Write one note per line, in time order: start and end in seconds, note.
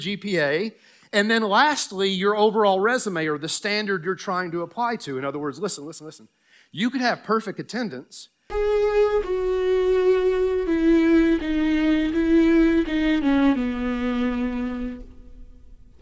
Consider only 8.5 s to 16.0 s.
8.50 9.22 G#4
9.23 10.67 F#4
10.67 11.39 E4
11.40 12.12 D#4
12.12 12.85 E4
12.86 13.22 D#4
13.22 13.55 C#4
13.55 15.00 B3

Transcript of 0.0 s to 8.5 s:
GPA. And then lastly, your overall resume or the standard you're trying to apply to. In other words, listen, listen, listen. You could have perfect attendance